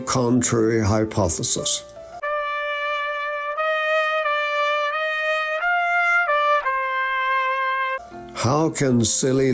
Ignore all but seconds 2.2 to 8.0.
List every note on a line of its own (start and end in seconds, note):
2.22 3.56 D5
3.56 4.24 D#5
4.24 4.91 D5
4.91 5.59 D#5
5.60 6.27 F5
6.27 6.61 D5
6.64 7.98 C5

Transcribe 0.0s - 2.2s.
contrary hypothesis.